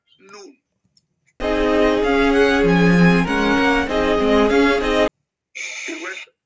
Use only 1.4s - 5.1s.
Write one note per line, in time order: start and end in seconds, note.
1.40 2.02 C4
1.40 2.05 D#4
1.40 3.24 G#4
1.40 2.02 D#5
2.02 2.63 C#4
2.02 2.98 C#4
2.02 2.32 F5
2.32 2.63 F#5
2.63 3.25 F3
2.63 3.26 G#5
2.98 3.26 C4
3.24 3.57 G#3
3.24 3.88 C#4
3.24 3.85 A#4
3.24 3.88 F#5
3.58 3.87 A#3
3.87 4.18 C4
3.87 4.18 D#4
3.87 5.08 G#4
3.87 4.49 D#5
4.18 4.50 G#3
4.18 4.48 C4
4.48 4.79 C#4
4.48 4.81 C#4
4.48 4.80 F5
4.81 5.08 C4
4.81 5.08 D#4
4.81 5.08 D#5